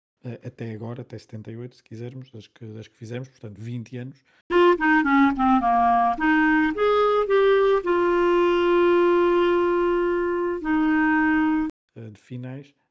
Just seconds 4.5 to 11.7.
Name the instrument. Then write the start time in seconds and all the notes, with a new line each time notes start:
clarinet
4.50 F4
4.78 D#4
5.03 C#4
5.36 C4
5.60 A#3
6.17 D#4
6.74 G#4
7.26 G4
7.83 F4
10.61 D#4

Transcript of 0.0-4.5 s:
uh, até agora, até 78, se quisermos, das que, das que fizemos, portanto 20 anos